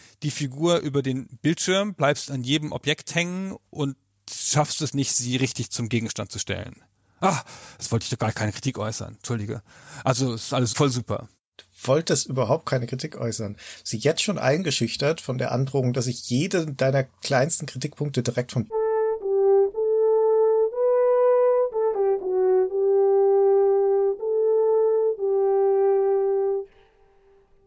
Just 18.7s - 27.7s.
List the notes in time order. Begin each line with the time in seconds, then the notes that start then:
18.70 A4
19.20 G4
19.73 A4
20.72 B4
21.72 A4
21.94 G4
22.21 F#4
22.69 G4
24.19 A4
25.18 G4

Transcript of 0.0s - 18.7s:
Die Figur über den Bildschirm bleibst an jedem Objekt hängen und schaffst es nicht, sie richtig zum Gegenstand zu stellen. Ah, das wollte ich doch gar keine Kritik äußern. Entschuldige. Also ist alles voll super. Du wolltest überhaupt keine Kritik äußern. Sie jetzt schon eingeschüchtert von der Androhung, dass ich jede deiner kleinsten Kritikpunkte direkt vom